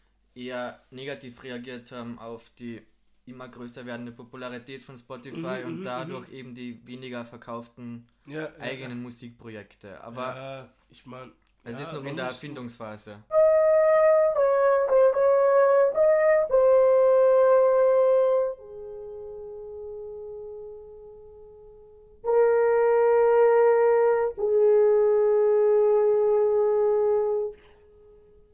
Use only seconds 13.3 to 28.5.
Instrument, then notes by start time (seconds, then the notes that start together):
horn
13.30 D#5
14.35 C#5
14.88 C5
15.13 C#5
15.94 D#5
16.49 C5
18.58 G#4
22.24 A#4
24.37 G#4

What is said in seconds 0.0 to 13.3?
eher negativ reagiert haben auf die immer größer werdende Popularität von Spotify Mhm, und mhm, dadurch eben die weniger verkauften ja eigenen Musikprojekte. Aber ja, ich meine, es ja, ist noch in der Erfindungsphase.